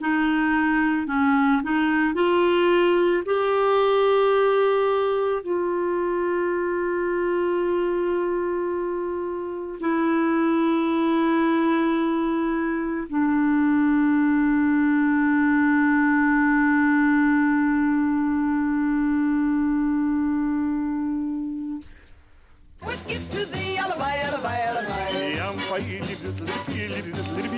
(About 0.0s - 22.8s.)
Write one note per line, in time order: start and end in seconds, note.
0.00 1.07 D#4
1.07 1.61 C#4
1.63 2.14 D#4
2.14 3.23 F4
3.25 5.42 G4
5.42 9.79 F4
9.80 13.07 E4
13.09 21.81 D4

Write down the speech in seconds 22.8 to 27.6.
would give to the alibi, alibi, alibi. Yeah, I'm fighting, little, little, little, little, little,